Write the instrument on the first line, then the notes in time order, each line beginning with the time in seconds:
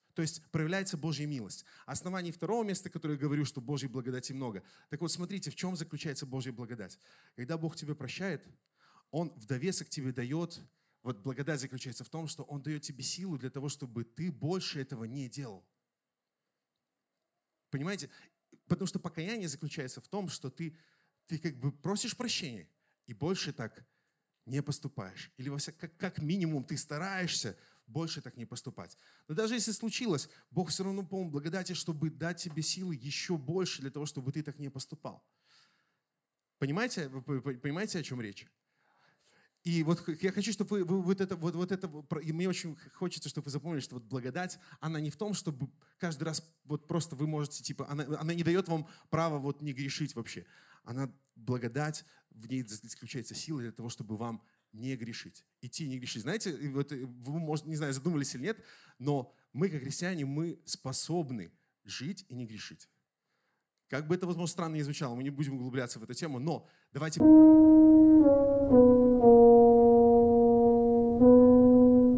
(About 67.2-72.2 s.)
tuba
67.20 D#4
68.20 C#4
68.70 B3
69.20 A#3
71.20 B3